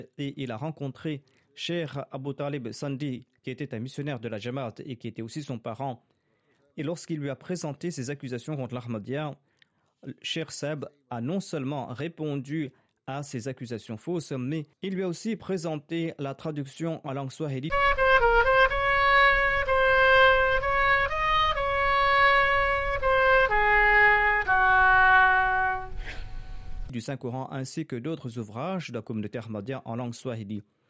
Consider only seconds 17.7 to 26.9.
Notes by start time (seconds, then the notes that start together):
17.70 C#5
17.97 C5
18.20 A#4
18.44 C5
18.69 C#5
19.67 C5
20.61 C#5
21.09 D#5
21.55 C#5
23.01 C5
23.49 G#4
24.46 F#4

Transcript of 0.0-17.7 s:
et il a rencontré Cheikh Abu Talib Sandi, qui était un missionnaire de la Jamaat et qui était aussi son parent. Et lorsqu'il lui a présenté ses accusations contre l'Ahmadiyya, Cheikh Seb a non seulement répondu à ces accusations fausses, mais il lui a aussi présenté la traduction en langue swahili